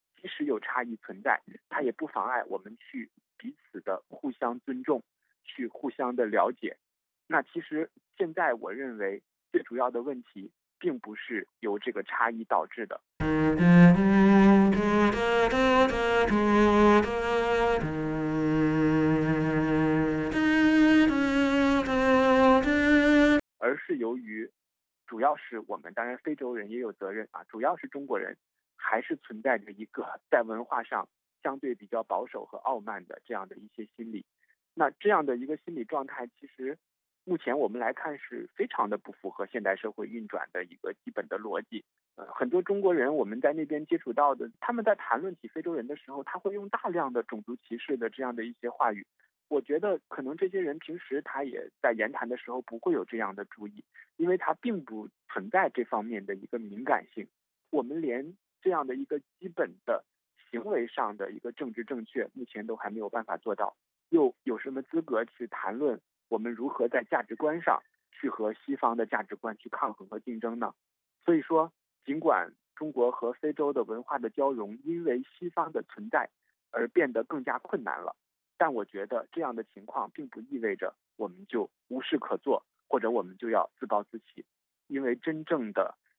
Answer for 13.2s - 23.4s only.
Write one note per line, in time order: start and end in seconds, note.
13.20 13.58 D#3
13.58 13.94 F3
13.94 14.71 G3
14.75 15.13 G#3
15.13 15.51 A#3
15.51 15.89 C4
15.89 16.28 A#3
16.29 17.03 G#3
17.03 17.80 A#3
17.82 20.32 D#3
20.32 21.08 D#4
21.08 21.85 C#4
21.86 22.63 C4
22.64 23.40 D4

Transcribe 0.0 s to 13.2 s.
即使有差异存在，它也不妨碍我们去彼此的互相尊重，去互相的了解。那其实现在我认为最主要的问题，并不是由这个差异导致的。